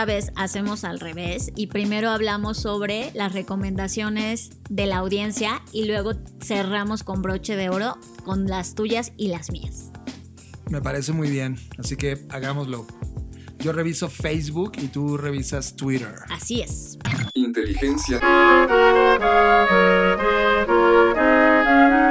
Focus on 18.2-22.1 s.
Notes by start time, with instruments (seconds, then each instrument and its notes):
18.20 bassoon C#4, clarinet F4, oboe G#4, flute C#5
18.46 bassoon C4
18.67 bassoon A#3, clarinet F#4, oboe A#4, flute F#5
18.94 oboe C5
19.17 bassoon G#3, clarinet G#4, oboe C#5, flute F5
19.65 bassoon F#3, clarinet A#4, flute D#5
20.16 bassoon G#3, clarinet G#4, oboe C5
20.65 bassoon A#3, clarinet F4, oboe A#4, flute C#5
21.14 bassoon C4, clarinet D#4, oboe G#4, flute D#5
21.64 bassoon C#4, clarinet C#4, flute F5
21.88 clarinet D#4, flute F#5